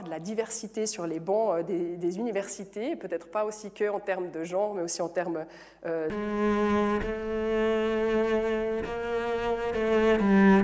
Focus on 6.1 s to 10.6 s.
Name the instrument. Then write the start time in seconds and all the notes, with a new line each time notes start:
cello
6.10 G#3
7.02 A3
8.84 A#3
9.74 A3
10.19 G3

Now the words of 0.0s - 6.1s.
de la diversité sur les bancs euh, des, universités, peut-être pas aussi que en termes de genre, mais aussi en termes euh,